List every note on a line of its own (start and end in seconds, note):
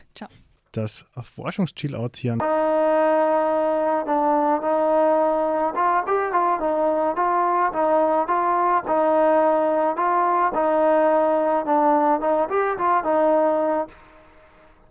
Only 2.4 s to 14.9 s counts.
2.40 4.06 D#4
4.06 4.61 D4
4.61 5.73 D#4
5.75 6.03 F4
6.06 6.32 G4
6.32 6.59 F4
6.59 7.15 D#4
7.16 7.72 F4
7.72 8.27 D#4
8.27 8.83 F4
8.87 9.96 D#4
9.96 10.52 F4
10.54 11.65 D#4
11.65 12.20 D4
12.20 12.48 D#4
12.49 12.77 G4
12.77 13.03 F4
13.03 13.87 D#4